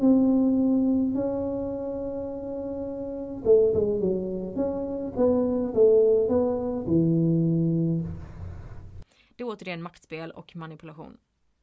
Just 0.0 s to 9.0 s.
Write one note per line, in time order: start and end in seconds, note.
0.00 1.14 C4
1.14 3.43 C#4
3.45 3.73 A3
3.74 4.00 G#3
4.00 4.55 F#3
4.55 5.12 C#4
5.16 5.73 B3
5.74 6.28 A3
6.28 6.85 B3
6.86 8.01 E3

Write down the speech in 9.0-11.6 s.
Det är återigen maktspel och manipulation.